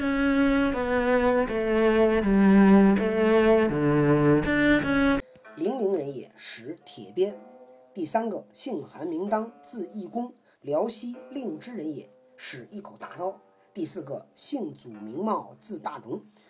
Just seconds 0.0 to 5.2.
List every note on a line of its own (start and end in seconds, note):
0.00 0.73 C#4
0.73 1.47 B3
1.48 2.22 A3
2.22 2.96 G3
2.99 3.69 A3
3.69 4.43 D3
4.45 4.82 D4
4.82 5.19 C#4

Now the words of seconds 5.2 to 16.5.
零陵人也，使铁鞭。第三个，姓韩名当，字义公，辽西令之人也，使一口大刀。第四个，姓祖名茂，字大荣，